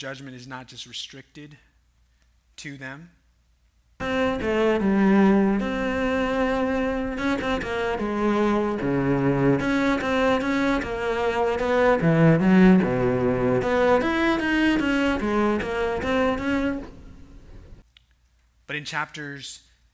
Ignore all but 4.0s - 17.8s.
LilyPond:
\new Staff \with { instrumentName = "cello" } { \time 4/4 \tempo 4 = 150 c'4 a4 g2 | c'1 | cis'8 c'8 ais4 gis2 | cis2 cis'4 c'4 |
cis'4 ais2 b4 | e4 fis4 b,2 | b4 e'4 dis'4 cis'4 | gis4 ais4 c'4 cis'4 | }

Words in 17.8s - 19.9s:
but in chapters